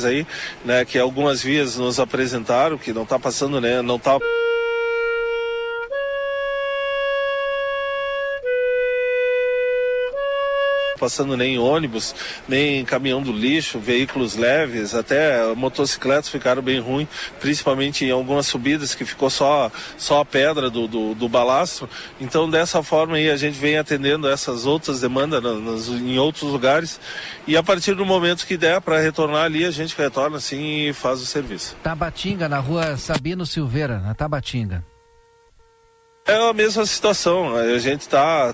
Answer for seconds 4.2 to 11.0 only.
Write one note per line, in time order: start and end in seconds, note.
4.20 5.88 A#4
5.89 8.43 C#5
8.43 10.12 B4
10.12 10.96 C#5